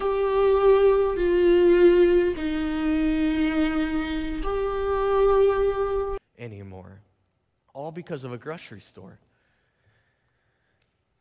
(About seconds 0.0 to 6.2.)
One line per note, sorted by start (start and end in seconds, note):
0.00 1.16 G4
1.16 2.34 F4
2.36 4.42 D#4
4.43 6.18 G4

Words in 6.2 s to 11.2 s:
anymore. All because of a grocery store.